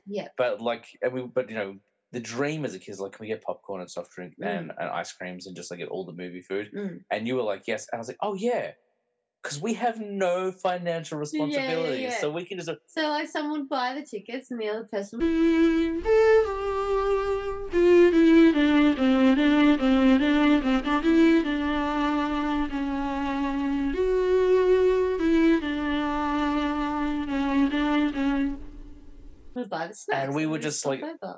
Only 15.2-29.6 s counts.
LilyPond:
\new Staff \with { instrumentName = "viola" } { \time 4/4 \tempo 4 = 144 e'2 a'4 g'4~ | g'2 f'4 e'4 | d'4 c'4 d'4 c'4 | d'4 c'8 d'8 e'4 d'4~ |
d'2 cis'2~ | cis'4 fis'2. | e'4 d'2.~ | d'4 cis'4 d'4 cis'4 | }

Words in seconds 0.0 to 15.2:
Yeah. but like and we but you know the dream as a kid is like can we get popcorn and soft drink Mm. and, and ice creams and just like get all the movie food Mm. and you were like yes and I was like oh yeah because we have no financial responsibility. yeah. so we can just So like someone would buy the tickets and the other person